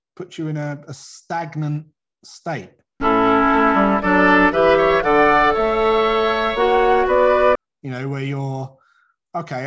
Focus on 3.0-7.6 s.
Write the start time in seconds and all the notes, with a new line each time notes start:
3.00 A2 C#4 E4 A4
3.53 A3
3.74 G3
4.01 F#3 D4 A4 D5
4.52 E3 G4 B4 E5
4.77 C#5
5.02 D3 A4 D5 F#5
5.54 A3 C#5 E5
6.54 A#3 F#4 F#5
7.07 B3 B4 D5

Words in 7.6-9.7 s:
You know, where you're okay.